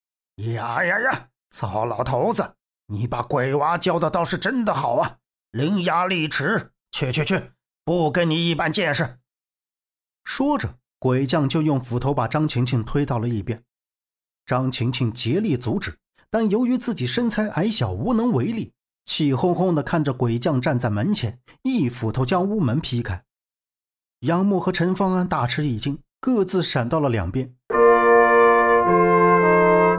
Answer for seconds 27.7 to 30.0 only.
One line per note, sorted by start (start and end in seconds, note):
27.70 28.85 A#3
27.70 29.41 F4
27.70 28.83 A#4
27.70 28.85 D5
28.85 29.98 F3
28.85 29.98 A4
28.85 29.98 C5
29.41 29.98 D#4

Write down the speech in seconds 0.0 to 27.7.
：‘呀呀呀！糟老头子，你把鬼娃教的倒是真的好啊！’”伶牙俐齿，去去去，不跟你一般见识。说着，鬼将就用斧头把张晴晴推到了一边。张晴晴竭力阻止，但由于自己身材矮小，无能为力，气哄哄地看着鬼将站在门前，一斧头将屋门劈开。杨木和陈方安大吃一惊，各自闪到了两边，